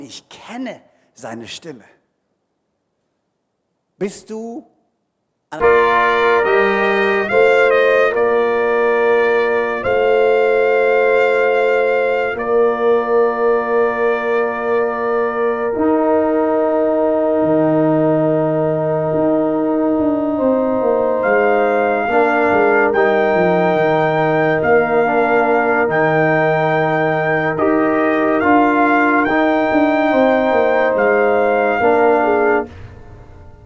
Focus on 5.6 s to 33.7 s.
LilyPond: <<
  \new Staff \with { instrumentName = "trumpet" } { \time 4/4 \tempo 4 = 71 d''4 dis''4 f''8 dis''8 d''4~ | d''4 f''2. | d''1 | g''1~ |
g''2~ g''8 f''4.~ | f''8 g''2 f''4. | g''2 dis''4 f''4 | g''2 f''2 | }
  \new Staff \with { instrumentName = "horn" } { \time 4/4 ais'2 c''4 ais'4~ | ais'4 c''2. | ais'1~ | ais'1~ |
ais'4. c''2 ais'8~ | ais'1~ | ais'1~ | ais'4 c''2 ais'8 gis'8 | }
  \new Staff \with { instrumentName = "trombone" } { \time 4/4 f'4 g'4 f'2~ | f'1~ | f'1 | dis'1~ |
dis'2.~ dis'8 d'8~ | d'8 dis'2~ dis'8 d'4 | dis'2 g'4 f'4 | dis'2. d'4 | }
  \new Staff \with { instrumentName = "tuba" } { \time 4/4 ais4 g4 a4 ais4~ | ais4 a2. | ais1 | dis'2 dis2 |
dis'4 d'8 c'8 ais8 gis4 ais8 | gis8 g8 f8 dis4 ais4. | dis2 dis'4 d'4 | dis'8 d'8 c'8 ais8 gis4 ais4 | }
>>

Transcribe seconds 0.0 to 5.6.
ich kenne seine Stimme. Bist du an